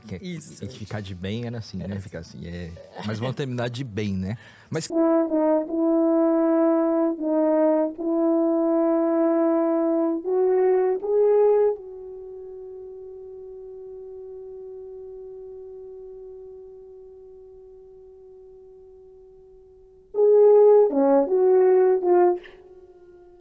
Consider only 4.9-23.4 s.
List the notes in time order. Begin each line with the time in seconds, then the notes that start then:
4.90 E4
5.28 D#4
5.68 E4
7.18 D#4
7.98 E4
10.24 F#4
11.02 G#4
11.75 F#4
20.14 G#4
20.90 C#4
21.27 F#4
22.01 F4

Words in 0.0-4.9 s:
Que, Isso. E ficar de bem era assim, era né? Assim. Ficar assim, é... Mas vamos terminar de bem, né? Mas Sim.